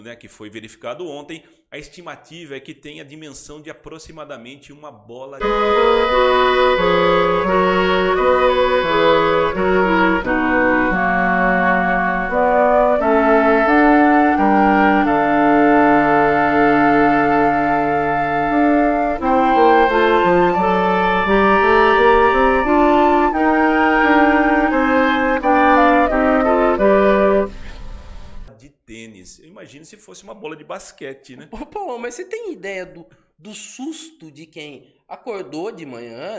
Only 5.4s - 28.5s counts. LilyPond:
<<
  \new Staff \with { instrumentName = "flute" } { \time 4/4 \tempo 4 = 87 dis''2 cis''2 | dis''8 cis''2~ cis''8 b'4 | cis''2 d''4 e''4 | fis''4 g''4 f''2~ |
f''1 | g''4 a''2 ais''4~ | ais''4 a''4 g''2 | gis''4 g''8 f''8 dis''4 d''4 | }
  \new Staff \with { instrumentName = "oboe" } { \time 4/4 b'2. ais'4 | b'2 ais'4 fis'4~ | fis'2. a'4~ | a'4 ais'4 a'2~ |
a'1 | c''2 d''2~ | d''2 ais'2 | c''4 d''4 g'8 a'8 b'4 | }
  \new Staff \with { instrumentName = "clarinet" } { \time 4/4 gis'4 fis'4 gis'4 fis'4~ | fis'4 gis'4 fis'8 e'8 dis'4 | ais2 b4 cis'4 | d'1~ |
d'1 | e'4 f'4 a'4 g'4~ | g'4 f'4 dis'2~ | dis'4 d'4 dis'8 f'8 g'4 | }
  \new Staff \with { instrumentName = "bassoon" } { \time 4/4 gis8 ais8 b4 f4 fis4 | b4 e4 fis4 b,4 | fis2 b4 a4 | d'4 g4 d2~ |
d2. d'4 | c'8 ais8 a8 f8 fis4 g8 a8 | ais8 c'8 d'4 dis'4 d'4 | c'4 b4 c'4 g4 | }
>>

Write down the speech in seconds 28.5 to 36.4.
de tênis. Imagine se fosse uma bola de basquete, né? Pô, mas você tem ideia do, do susto de quem acordou de manhã,